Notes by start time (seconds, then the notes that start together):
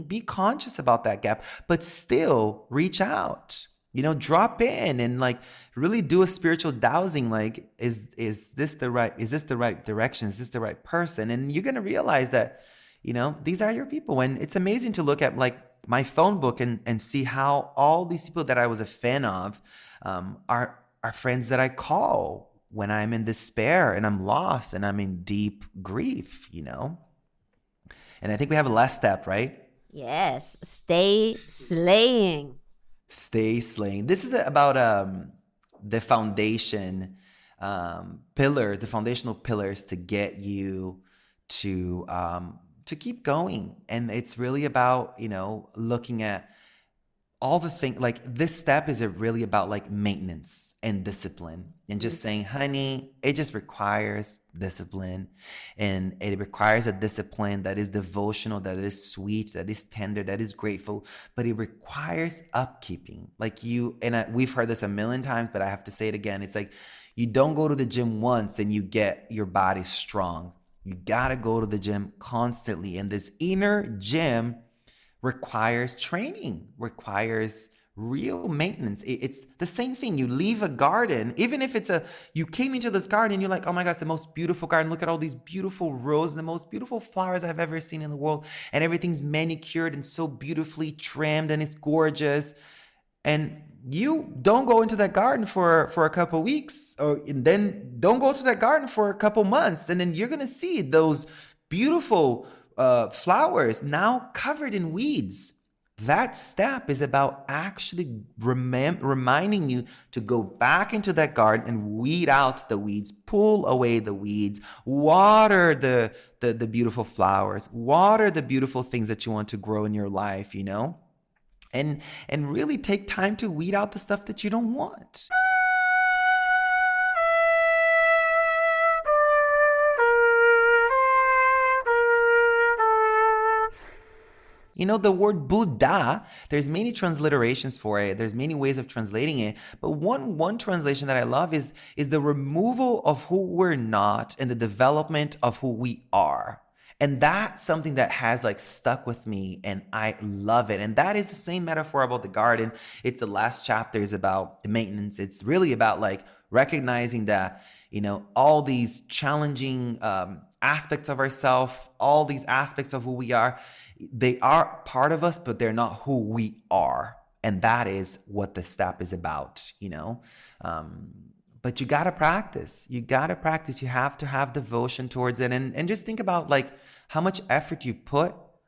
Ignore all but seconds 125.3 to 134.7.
125.30 F#5
127.15 E5
129.05 D5
129.98 A#4
130.89 C5
131.86 A#4
132.77 A4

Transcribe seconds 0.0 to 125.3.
Be conscious about that gap, but still reach out. You know, drop in and like really do a spiritual dowsing. Like, is is this the right? Is this the right direction? Is this the right person? And you're gonna realize that, you know, these are your people. And it's amazing to look at like my phone book and, and see how all these people that I was a fan of um, are, are friends that I call when I'm in despair and I'm lost and I'm in deep grief, you know? And I think we have a last step, right? Yes, stay slaying. stay slaying. This is about um, the foundation um, pillars, the foundational pillars to get you to um, to keep going. And it's really about you know looking at all the things like this step is really about like maintenance and discipline and just mm-hmm. saying honey it just requires discipline and it requires a discipline that is devotional that is sweet that is tender that is grateful but it requires upkeeping like you and I, we've heard this a million times but i have to say it again it's like you don't go to the gym once and you get your body strong you gotta go to the gym constantly and this inner gym requires training, requires real maintenance. It's the same thing. You leave a garden, even if it's a, you came into this garden, you're like, oh my gosh, the most beautiful garden. Look at all these beautiful roses, the most beautiful flowers I've ever seen in the world. And everything's manicured and so beautifully trimmed and it's gorgeous. And you don't go into that garden for, for a couple weeks or and then don't go to that garden for a couple months. And then you're to see those beautiful uh, flowers now covered in weeds. That step is about actually rem- reminding you to go back into that garden and weed out the weeds, pull away the weeds, water the, the, the beautiful flowers, water the beautiful things that you want to grow in your life, you know? And and really take time to weed out the stuff that you don't want.